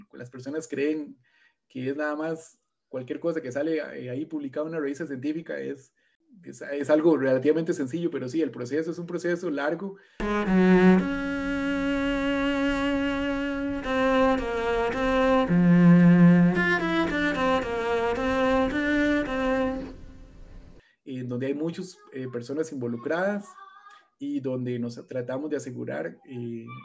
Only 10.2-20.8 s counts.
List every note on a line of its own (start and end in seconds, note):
10.20 10.46 G#3
10.46 10.99 F#3
10.99 13.83 C#4
13.84 14.38 C4
14.38 14.92 A#3
14.93 15.47 C4
15.48 16.55 F3
16.55 16.80 F4
16.80 17.07 E4
17.10 17.35 D4
17.35 17.62 C4
17.62 18.16 A#3
18.16 18.70 C4
18.71 19.25 D4
19.26 19.80 C4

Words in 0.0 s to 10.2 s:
Las personas creen que es nada más cualquier cosa que sale ahí publicada en una revista científica es, es, algo relativamente sencillo, pero sí, el proceso es un proceso largo